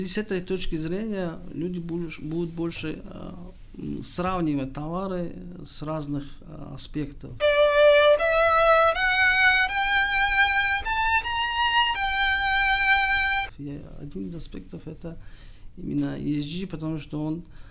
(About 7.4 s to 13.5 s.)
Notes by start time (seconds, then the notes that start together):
7.40 D5
8.19 E5
8.94 F#5
9.68 G5
10.85 A5
11.23 A#5
11.95 G5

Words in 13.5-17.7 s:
И один из аспектов это именно ESG, потому что он